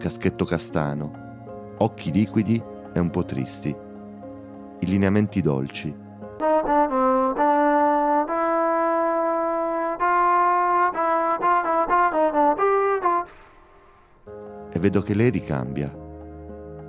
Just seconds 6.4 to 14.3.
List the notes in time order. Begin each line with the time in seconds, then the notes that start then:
6.40 D#4
6.66 D4
6.89 C4
7.37 D4
8.27 E4
9.99 F4
10.93 E4
11.41 F4
11.64 E4
11.89 F4
12.12 D#4
12.33 D4
12.58 G4
13.02 F4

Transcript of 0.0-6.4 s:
Caschetto castano, occhi liquidi e un po' tristi i lineamenti dolci